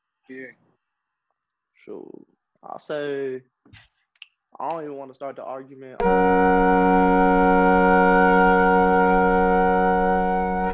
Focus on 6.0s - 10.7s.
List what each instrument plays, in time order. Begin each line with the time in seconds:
6.00 bassoon F#3, clarinet C#4, oboe A#4, flute F#5